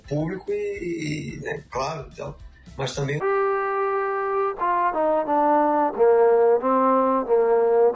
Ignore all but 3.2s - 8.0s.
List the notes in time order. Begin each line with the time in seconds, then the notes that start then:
3.20 G4
4.60 F4
4.93 D#4
5.25 D4
5.96 A#3
6.60 C4
7.26 A#3